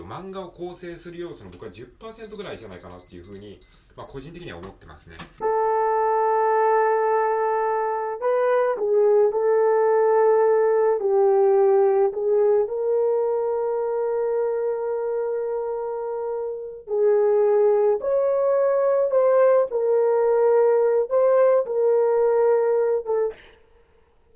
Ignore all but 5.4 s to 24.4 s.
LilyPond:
\new Staff \with { instrumentName = "horn" } { \time 4/4 \tempo 4 = 107 a'1~ | a'4 b'4 gis'4 a'4~ | a'2 g'2 | gis'4 ais'2.~ |
ais'1~ | ais'8 gis'2 cis''4.~ | cis''8 c''4 ais'2~ ais'8 | c''4 ais'2~ ais'8 a'8 | }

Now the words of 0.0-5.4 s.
漫画を構成する要素の僕は10%ぐらいじゃないかなっていうふうに、まあ、個人的には思ってますね。